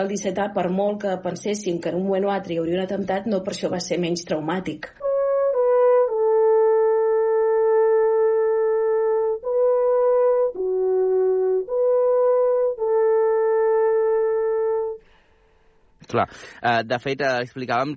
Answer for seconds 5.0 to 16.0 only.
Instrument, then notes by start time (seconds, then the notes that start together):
horn
5.00 C#5
5.54 B4
6.08 A4
9.42 B4
10.55 F#4
11.67 B4
12.77 A4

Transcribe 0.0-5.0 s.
del 17A, per molt que penséssim que en un moment o altre hi hauria un atemptat, no per això va ser menys traumàtic.